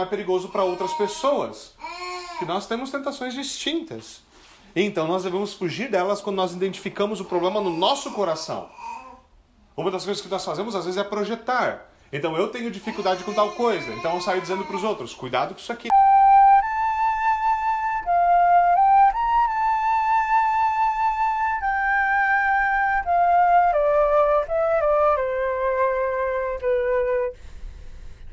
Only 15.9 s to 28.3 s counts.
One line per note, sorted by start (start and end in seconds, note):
15.90 16.61 G5
16.61 18.04 A5
18.05 18.75 F5
18.75 19.11 G5
19.13 19.47 A#5
19.47 21.60 A5
21.60 23.03 G5
23.05 23.72 F5
23.72 24.44 D5
24.47 24.80 E5
24.80 25.16 D5
25.16 26.59 C5
26.61 27.32 B4